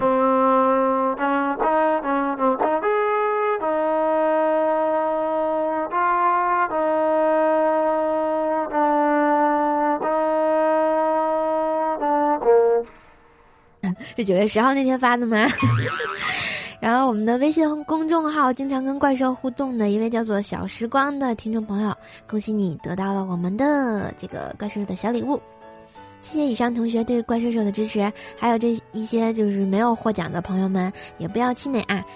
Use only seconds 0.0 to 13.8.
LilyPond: \new Staff \with { instrumentName = "trombone" } { \time 4/4 \tempo 4 = 150 c'2. cis'4 | dis'4 cis'4 c'8 dis'8 gis'4~ | gis'4 dis'2.~ | dis'2~ dis'8. f'4~ f'16~ |
f'8. dis'2.~ dis'16~ | dis'4.~ dis'16 d'2~ d'16~ | d'4 dis'2.~ | dis'2 d'4 ais4 | }